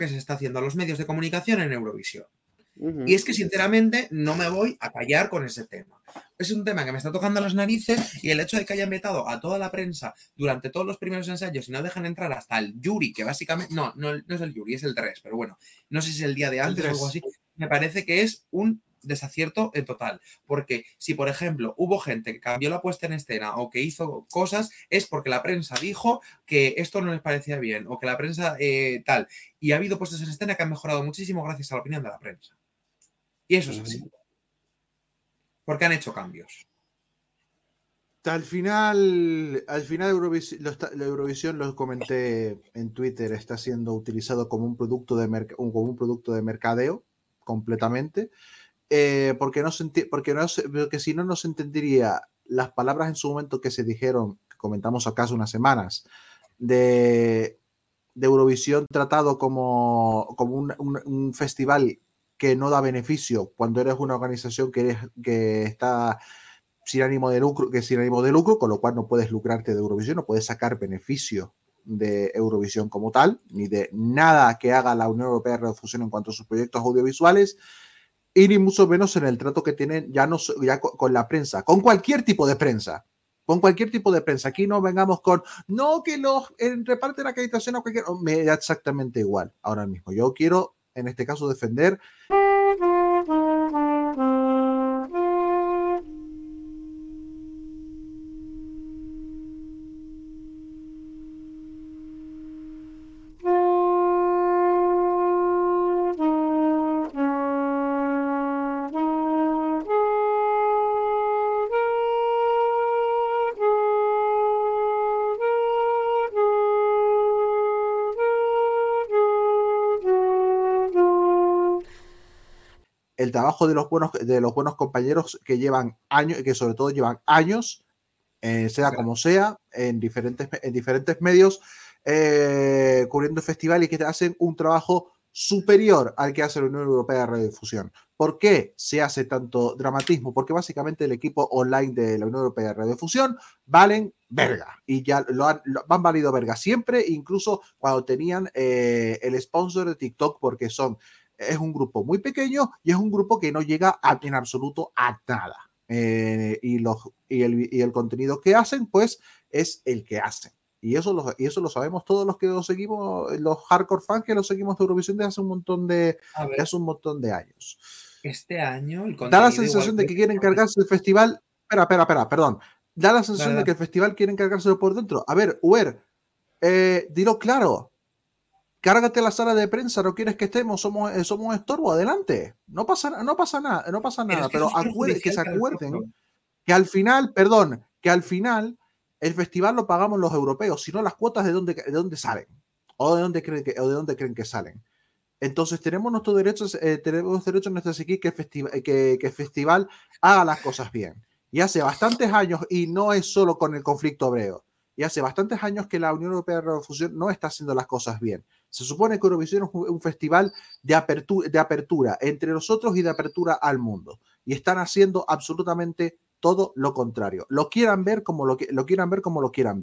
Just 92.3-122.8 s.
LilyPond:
\new Staff \with { instrumentName = "saxophone" } { \time 4/4 \tempo 4 = 65 g'8 f'8 dis'8 d'8 c'4 f'4 | dis'1~ | dis'1 | f'2. dis'4 |
cis'2 dis'4 gis'4~ | gis'4 ais'2 gis'4~ | gis'4 ais'4 gis'2 | ais'4 gis'4 fis'4 f'4 | }